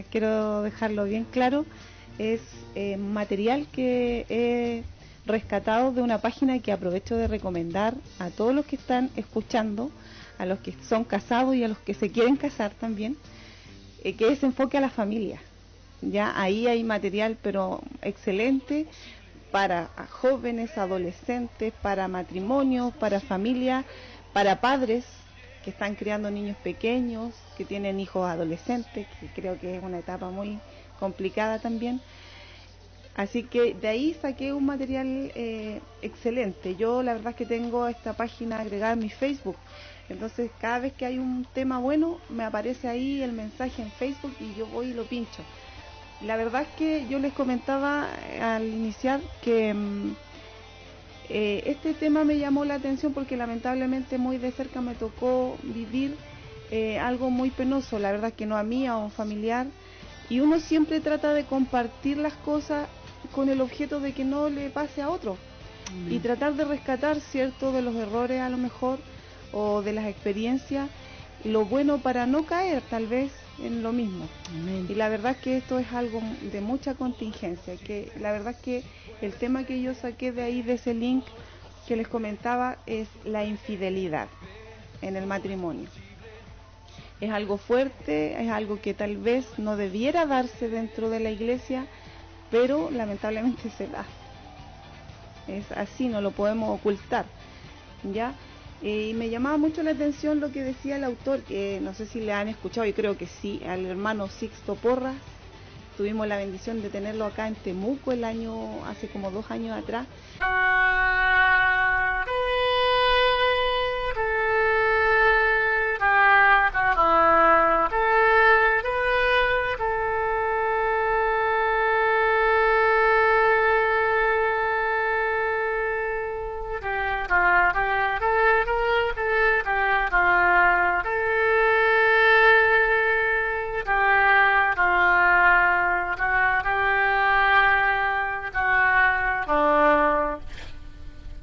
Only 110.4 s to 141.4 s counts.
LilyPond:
\new Staff \with { instrumentName = "oboe" } { \time 4/4 \tempo 4 = 64 fis'2 b'2 | a'2 g'8. fis'16 e'4 | a'4 b'4 a'2~ | a'1~ |
a'4. g'8 f'8 g'8 a'8 ais'8 | a'8 g'8 f'4 a'2~ | a'4 g'4 f'4. fis'8 | g'2 fis'4 d'4 | }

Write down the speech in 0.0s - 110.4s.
quiero dejarlo bien claro, es eh, material que he rescatado de una página que aprovecho de recomendar a todos los que están escuchando, a los que son casados y a los que se quieren casar también, eh, que es enfoque a la familia. Ya ahí hay material, pero excelente para jóvenes, adolescentes, para matrimonios, para familias, para padres que están criando niños pequeños, que tienen hijos adolescentes, que creo que es una etapa muy complicada también. Así que de ahí saqué un material eh, excelente. Yo la verdad es que tengo esta página agregada en mi Facebook entonces, cada vez que hay un tema bueno, me aparece ahí el mensaje en Facebook y yo voy y lo pincho. La verdad es que yo les comentaba eh, al iniciar que mm, eh, este tema me llamó la atención porque lamentablemente muy de cerca me tocó vivir eh, algo muy penoso, la verdad es que no a mí, a un familiar, y uno siempre trata de compartir las cosas con el objeto de que no le pase a otro y tratar de rescatar cierto de los errores a lo mejor o de las experiencias, lo bueno para no caer tal vez en lo mismo. Y la verdad que esto es algo de mucha contingencia, que la verdad que el tema que yo saqué de ahí, de ese link que les comentaba, es la infidelidad en el matrimonio. Es algo fuerte, es algo que tal vez no debiera darse dentro de la iglesia, pero lamentablemente se da. Es así, no lo podemos ocultar. ¿Ya? Y me llamaba mucho la atención lo que decía el autor, que no sé si le han escuchado, y creo que sí, al hermano Sixto Porras. Tuvimos la bendición de tenerlo acá en Temuco el año, hace como dos años atrás.